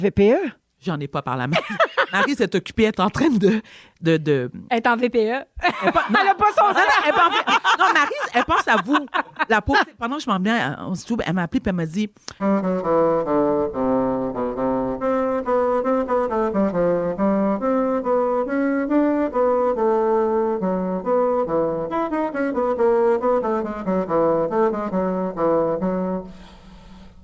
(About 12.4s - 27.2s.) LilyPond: \new Staff \with { instrumentName = "bassoon" } { \time 4/4 \tempo 4 = 139 g8 fis8 e4 d4 c4~ | c8 b,8 c4 c'4 b4 | c'8 b8 a8 g8 f4 g4 | c'4 b4 cis'4 d'4 |
b4 a2 fis4 | b4 e4 e'8 dis'8 cis'8 b8 | ais4 b8 a8 gis8 fis8 e4 | a8 gis8 fis4 e4 fis4 | }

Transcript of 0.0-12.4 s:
VPE? J'en ai pas par la main. Marie s'est occupée, elle est en train de. de, de... Elle est en VPE. Elle a pas son non, non, elle pense- non, Marie, elle pense à vous. La pauvre, pendant que je m'en viens, on se trouve, elle m'a appelé et elle m'a dit